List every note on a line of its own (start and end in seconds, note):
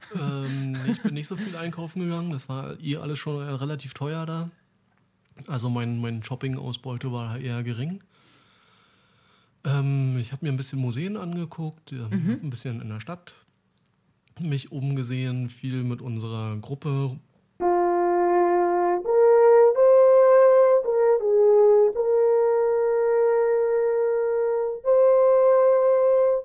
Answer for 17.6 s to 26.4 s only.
17.60 19.04 F4
19.05 19.75 A#4
19.75 20.83 C5
20.84 21.19 A#4
21.19 21.92 G#4
21.95 24.84 A#4
24.84 26.45 C5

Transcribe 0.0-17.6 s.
Ähm, ich bin nicht so viel einkaufen gegangen. Das war ihr alles schon relativ teuer da. Also mein, mein Shopping-Ausbeute war eher gering. Ähm, ich habe mir ein bisschen Museen angeguckt, ähm, mhm. ein bisschen in der Stadt mich umgesehen, viel mit unserer Gruppe